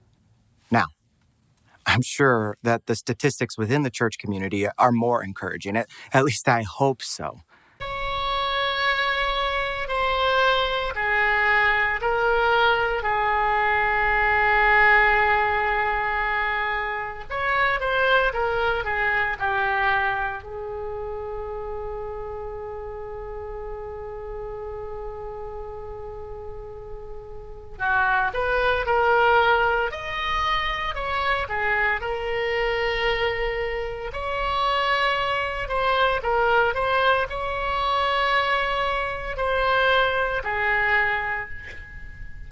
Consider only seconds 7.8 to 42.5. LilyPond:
\new Staff \with { instrumentName = "oboe" } { \time 4/4 \tempo 4 = 57 cis''2 c''4 gis'4 | ais'4 gis'2.~ | gis'4 cis''8 c''8 ais'8 gis'8 g'4 | gis'1~ |
gis'2. fis'8 b'8 | ais'4 dis''4 cis''8 gis'8 ais'4~ | ais'4 cis''4. c''8 ais'8 c''8 | cis''2 c''4 gis'4 | }